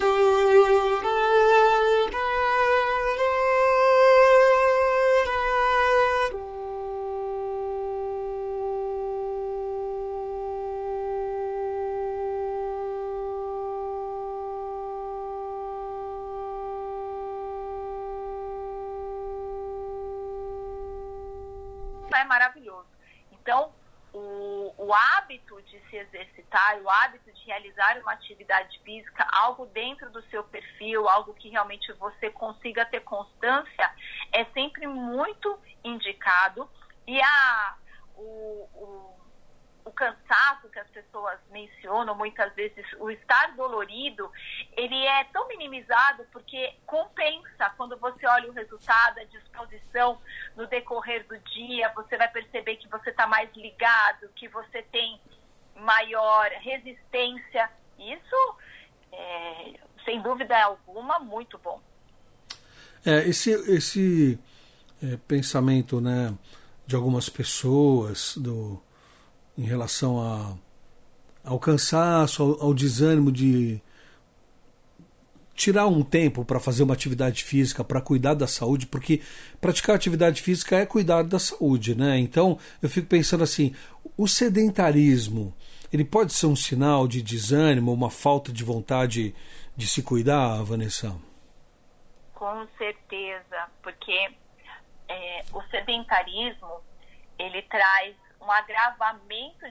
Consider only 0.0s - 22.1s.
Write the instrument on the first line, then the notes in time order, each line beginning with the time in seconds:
violin
0.00 G4
1.02 A4
2.12 B4
3.17 C5
5.26 B4
6.32 G4